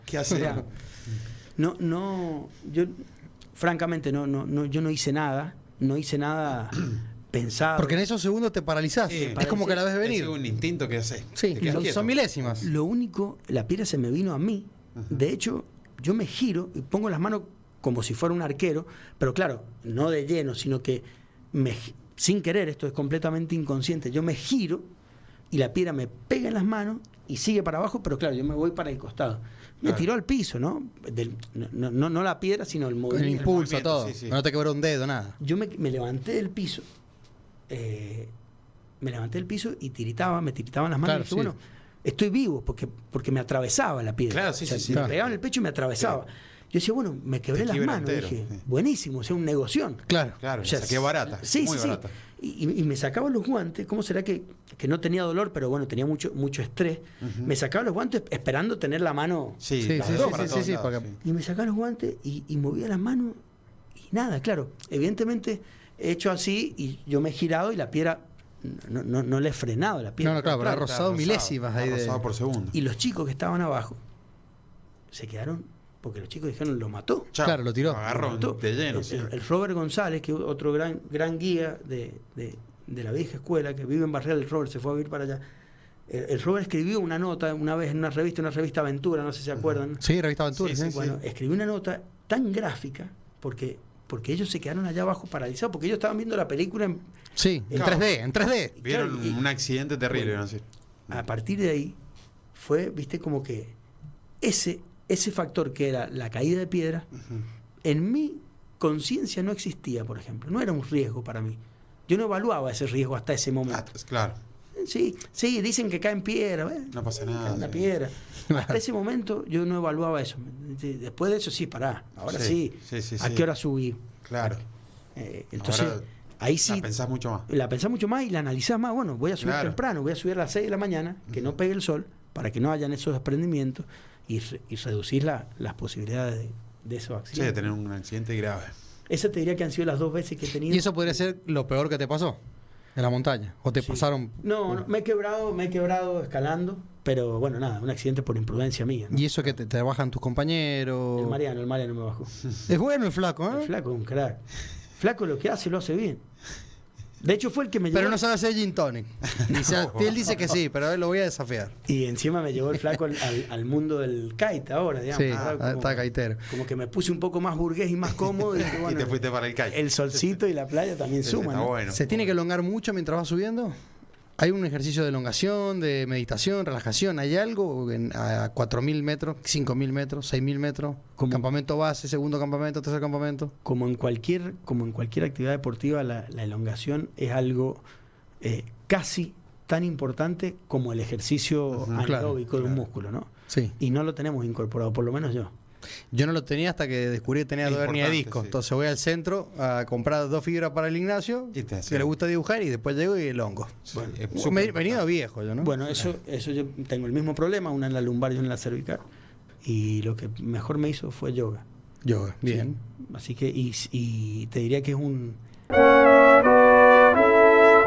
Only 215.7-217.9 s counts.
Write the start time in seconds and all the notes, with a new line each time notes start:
215.70 A#3 C#4 C#5 F#5
216.05 E5
216.42 B3 F#4 B4 D5
217.13 C#4 E4 A4 E5